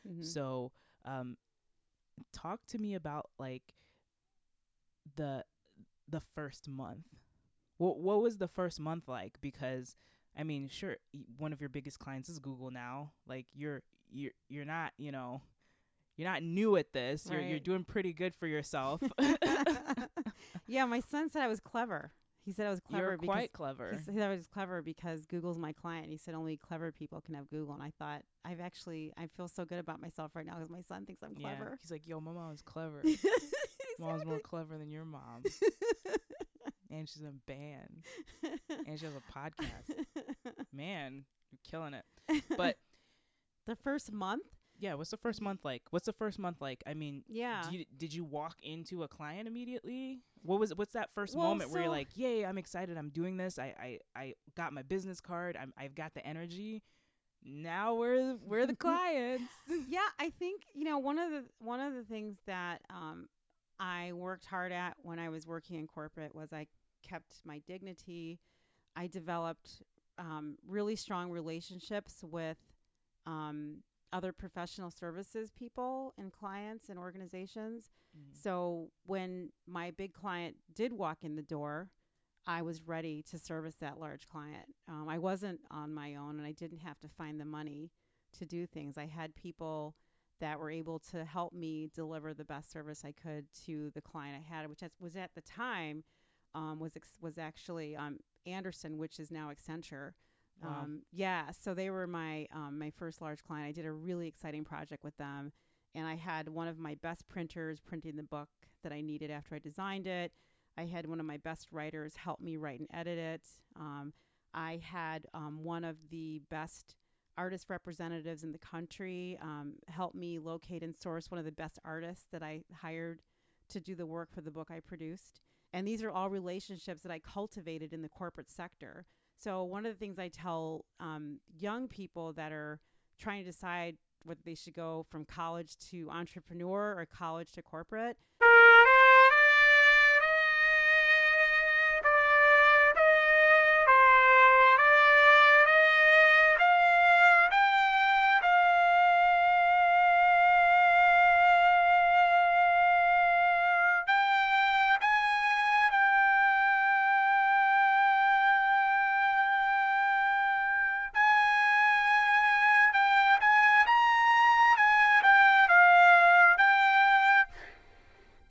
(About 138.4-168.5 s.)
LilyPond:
\new Staff \with { instrumentName = "trumpet" } { \time 4/4 \tempo 4 = 66 ais'8 c''8 d''4 dis''2 | d''4 dis''4 c''4 d''4 | dis''4 f''4 g''4 f''4~ | f''1~ |
f''4~ f''16 g''4 gis''4 g''8.~ | g''1~ | g''4 gis''2 g''8 gis''8 | ais''4 gis''8 g''8 f''4 g''4 | }